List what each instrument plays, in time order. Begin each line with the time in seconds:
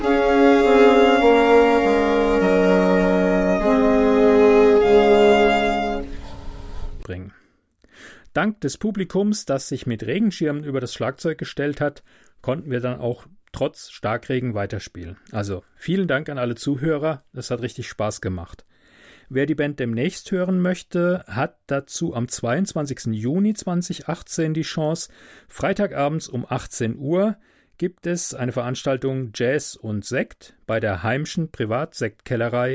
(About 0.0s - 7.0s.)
0.00 saxophone C#4, bassoon C#4, viola G#4, violin F5
0.64 bassoon C4
1.20 bassoon A#3, viola A#4
1.83 bassoon G#3
2.40 bassoon F#3, violin D#5
3.59 bassoon G#3, saxophone C4, viola G#4
4.80 bassoon C#3, saxophone G#3, violin F5